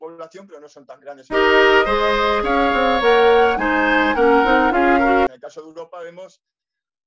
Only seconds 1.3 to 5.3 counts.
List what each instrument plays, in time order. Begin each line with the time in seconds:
1.30 bassoon D#4, clarinet G4, oboe A#4, flute D#5
1.85 bassoon G#3, clarinet G#4, oboe C5
2.42 bassoon C#4, oboe C#5, flute F5
2.73 bassoon C4
3.00 bassoon A#3, clarinet A#4, flute F#5
3.57 bassoon G#3, clarinet D#4, oboe C5, flute G#5
4.14 bassoon A#3, clarinet C#4, oboe A#4, flute F#5
4.44 bassoon C4, clarinet D#4
4.70 bassoon C#4, clarinet F4, oboe G#4, flute F5
4.99 clarinet F#4, oboe A#4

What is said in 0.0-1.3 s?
población, pero no son tan grandes.